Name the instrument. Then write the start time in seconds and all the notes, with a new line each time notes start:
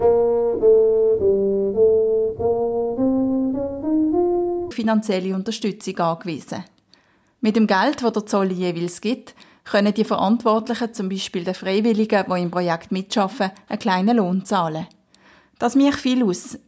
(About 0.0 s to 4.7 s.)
tuba
0.00 A#3
0.60 A3
1.19 G3
1.74 A3
2.39 A#3
2.96 C4
3.53 C#4
3.83 D#4
4.12 F4